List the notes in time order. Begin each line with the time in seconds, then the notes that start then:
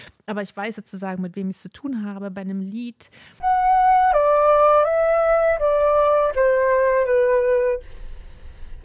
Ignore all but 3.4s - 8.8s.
3.40 F#5
4.13 D5
4.84 E5
5.59 D5
6.35 C5
7.05 B4